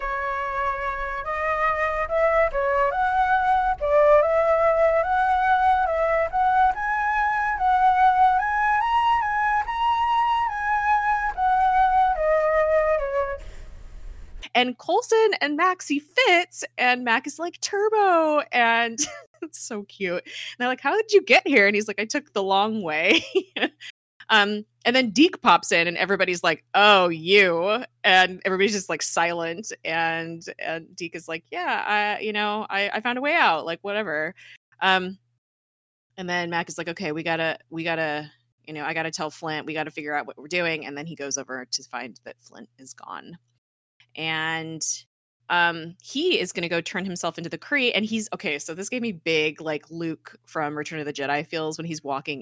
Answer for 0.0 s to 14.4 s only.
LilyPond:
\new Staff \with { instrumentName = "flute" } { \time 4/4 \tempo 4 = 143 cis''2. dis''4~ | dis''4 e''4 cis''4 fis''4~ | fis''4 d''4 e''2 | fis''2 e''4 fis''4 |
gis''2 fis''2 | gis''4 ais''4 gis''4 ais''4~ | ais''4 gis''2 fis''4~ | fis''4 dis''2 cis''4 | }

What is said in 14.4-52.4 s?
And Coulson and Max see Fitz, and Mac is like Turbo, and it's so cute. And they're like, "How did you get here?" And he's like, "I took the long way." Um, and then Deke pops in, and everybody's like, "Oh, you!" And everybody's just like silent. And and Deke is like, "Yeah, I, you know, I, I found a way out. Like, whatever." Um, and then Mac is like, "Okay, we gotta, we gotta, you know, I gotta tell Flint. We gotta figure out what we're doing." And then he goes over to find that Flint is gone, and um he is going to go turn himself into the Kree and he's okay so this gave me big like Luke from Return of the Jedi feels when he's walking